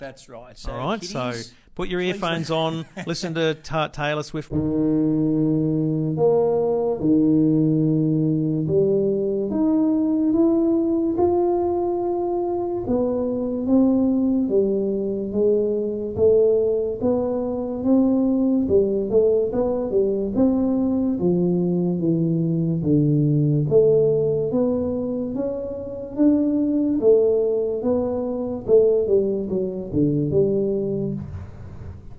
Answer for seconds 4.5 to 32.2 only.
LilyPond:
\new Staff \with { instrumentName = "tuba" } { \time 4/4 \tempo 4 = 72 dis2 ais4 dis4~ | dis4 g4 dis'4 e'4 | f'2 b4 c'4 | g4 gis4 a4 b4 |
c'4 g8 a8 b8 g8 c'4 | f4 e4 d4 a4 | b4 cis'4 d'4 a4 | b4 a8 g8 fis8 d8 g4 | }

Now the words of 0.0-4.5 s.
That's right. So All right, so put your please earphones on, listen to Ta Taylor Swift.